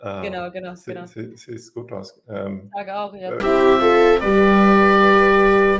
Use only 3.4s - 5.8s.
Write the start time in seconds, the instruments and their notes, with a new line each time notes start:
3.40 double bass C4, horn E4, viola G4, oboe E5
3.78 horn F4, viola A4
4.20 double bass G3, horn G4, viola B4, oboe D5